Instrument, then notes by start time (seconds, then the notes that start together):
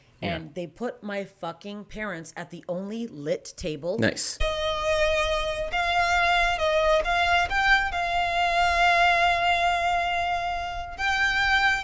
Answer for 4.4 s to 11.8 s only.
violin
4.40 D#5
5.72 F5
6.58 D#5
7.04 F5
7.49 G5
7.91 F5
10.97 G5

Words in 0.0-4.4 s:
and they put my fucking parents at the only lit table Nice.